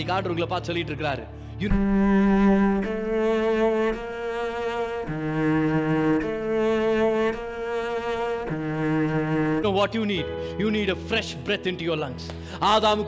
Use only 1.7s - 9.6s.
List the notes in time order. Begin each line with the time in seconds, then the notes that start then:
1.70 G3
2.84 A3
3.94 A#3
5.08 D#3
6.21 A3
7.33 A#3
8.49 D#3